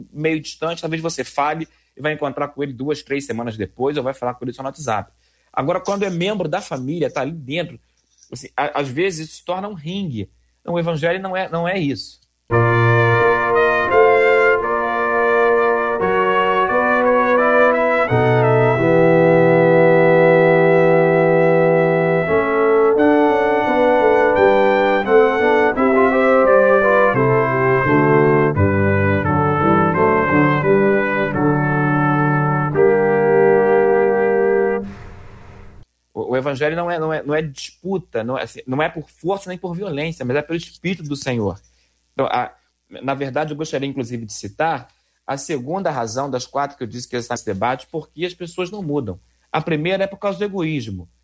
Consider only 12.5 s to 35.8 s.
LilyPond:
<<
  \new Staff \with { instrumentName = "trumpet" } { \time 4/4 \tempo 4 = 86 d''4. dis''8 f''4 d''4~ | d''4 cis''4 d''8 cis''8 d''8 e''8 | fis''8 e''2.~ e''8~ | e''2. fis''4~ |
fis''4 g''4 fis''4 e''4 | d''4 c''2 b'4 | a'4 c''4 b'4 a'4~ | a'4 g'2. | }
  \new Staff \with { instrumentName = "horn" } { \time 4/4 ais'2 c''4 ais'4~ | ais'2 b'2 | a'4 g'2.~ | g'2 a'2 |
b'2 a'4 g'8 c''8~ | c''8 b'8 a'8 g'8 fis'4 d'4~ | d'1~ | d'1 | }
  \new Staff \with { instrumentName = "trombone" } { \time 4/4 f'1~ | f'4 fis'2 e'4 | dis'4 b2.~ | b2 cis'4 d'4~ |
d'2 c'8 d'8 e'16 f'16 g'8~ | g'8 f'8 e'4 a4 g4 | fis8 g8 a8 fis8 g4 fis4~ | fis4 ais2. | }
  \new Staff \with { instrumentName = "tuba" } { \time 4/4 ais,4 ais4 a4 ais4~ | ais4 fis4 b2 | b,4 e2.~ | e2 a4 d'8 cis'8 |
b8 a8 g4 a8 b8 c'4 | g4 c4 d4 g,4 | d8 e8 fis8 d8 g4 d4~ | d4 g2. | }
>>